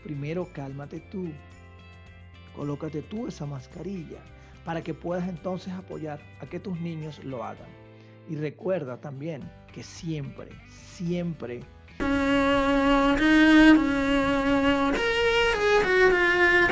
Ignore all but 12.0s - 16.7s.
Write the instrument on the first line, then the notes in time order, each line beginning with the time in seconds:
cello
12.00 C#4
13.18 D#4
13.76 C#4
14.96 A#4
15.53 G#4
15.84 F#4
16.11 F4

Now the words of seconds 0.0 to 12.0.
Primero cálmate tú. Colócate tú esa mascarilla para que puedas entonces apoyar a que tus niños lo hagan. Y recuerda también que siempre, siempre